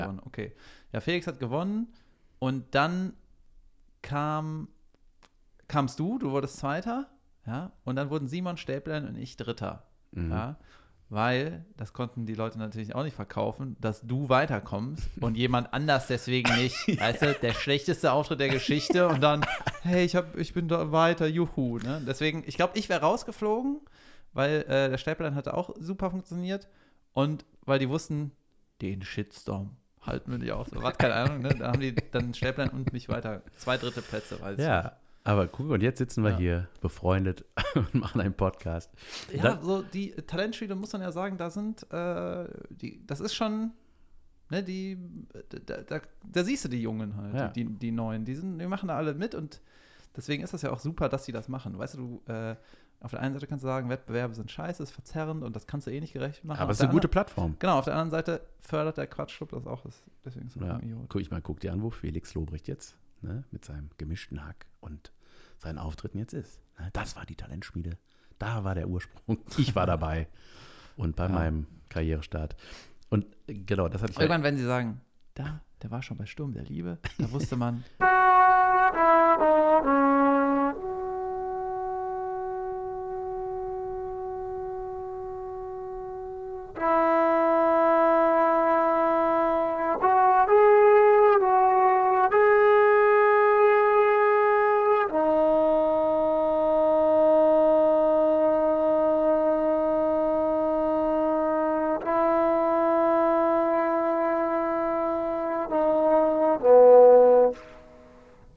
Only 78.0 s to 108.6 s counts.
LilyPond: \new Staff \with { instrumentName = "trombone" } { \time 4/4 \tempo 4 = 65 fis'4 e'8 dis'8 cis'4 fis'4~ | fis'1~ | fis'4. e'2~ e'8~ | e'4 fis'8 gis'4 fis'4 gis'8~ |
gis'2~ gis'8 dis'4.~ | dis'1~ | dis'2 e'2~ | e'2 dis'4 b4 | }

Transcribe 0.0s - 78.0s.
gewonnen, okay. Ja, Felix hat gewonnen und dann kam, kamst du, du wurdest Zweiter, ja, und dann wurden Simon Stäblein und ich Dritter, Mhm. ja, weil, das konnten die Leute natürlich auch nicht verkaufen, dass du weiterkommst und jemand anders deswegen nicht, weißt du, der schlechteste Auftritt der Geschichte und dann, hey, ich, hab, ich bin da weiter, juhu, ne, deswegen, ich glaube, ich wäre rausgeflogen, weil äh, der Stäblein hatte auch super funktioniert und weil die wussten, den Shitstorm halten wir nicht aus. Was, keine Ahnung, ne? Da haben die dann Stäblein und mich weiter. Zwei dritte Plätze, weiß ich Ja, aber guck, und jetzt sitzen wir Ja. hier befreundet und machen einen Podcast. Ja, Dann- so die Talentspiele muss man ja sagen, da sind, äh, die, das ist schon, ne, die, da, da, da siehst du die Jungen halt, Ja. die, die Neuen, die sind, die machen da alle mit und deswegen ist das ja auch super, dass sie das machen. Weißt du, du äh, auf der einen Seite kannst du sagen, Wettbewerbe sind scheiße, ist verzerrend und das kannst du eh nicht gerecht machen. Aber es ist eine gute Plattform. Genau, auf der anderen Seite fördert der Quatschclub das auch. Deswegen ist ja, guck ich mal, guck dir an, wo Felix Lobrecht jetzt ne, mit seinem gemischten Hack und seinen Auftritten jetzt ist. Ne, das war die Talentschmiede. Da war der Ursprung. Ich war dabei. Und bei ja. meinem Karrierestart. Und genau, das hatte ich. Irgendwann, ja, wenn sie sagen, da, der war schon bei Sturm der Liebe, da wusste man.